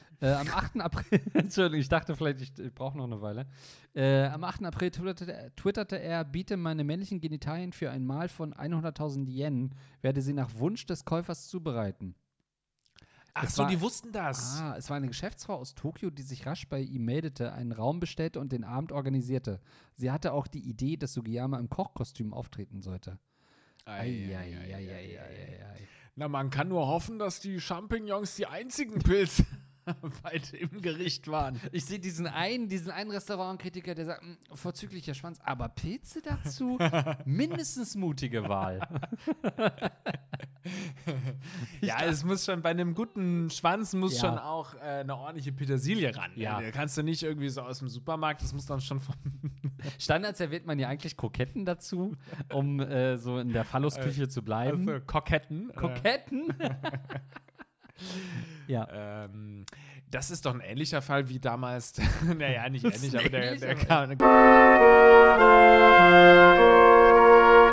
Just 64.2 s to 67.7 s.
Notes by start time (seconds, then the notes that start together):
64.20 C4 F#4 A4 D#5
64.78 A#3 A#4
65.34 A3 F4 C5 F5
65.97 F3
66.56 A#3 C#5
67.14 A#4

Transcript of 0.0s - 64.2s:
Äh, am 8. April, Entschuldigung, ich dachte vielleicht, ich, ich brauche noch eine Weile. Äh, am 8. April twitterte, twitterte er, biete meine männlichen Genitalien für ein Mahl von 100.000 Yen, werde sie nach Wunsch des Käufers zubereiten. Ach so, war- die wussten das. Ah, es war eine Geschäftsfrau aus Tokio, die sich rasch bei ihm meldete, einen Raum bestellte und den Abend organisierte. Sie hatte auch die Idee, dass Sugiyama im Kochkostüm auftreten sollte. Eieieiei. Na, man kann nur hoffen, dass die Champignons die einzigen Pilze bei dem Gericht waren. Ich sehe diesen einen, diesen einen Restaurantkritiker, der sagt, "Mm, vorzüglicher Schwanz, aber Pilze dazu? Mindestens mutige Wahl. Ja, es muss schon bei einem guten Schwanz muss Ja. schon auch äh, eine ordentliche Petersilie ran. Ja. Da kannst du nicht irgendwie so aus dem Supermarkt, das muss dann schon vom Standard serviert man ja eigentlich Kroketten dazu, um äh, so in der Phallusküche zu bleiben. also Koketten. Kroketten? ja. Äh, ähm, das ist doch ein ähnlicher Fall wie damals, naja, nicht ähnlich, aber der, der Kan-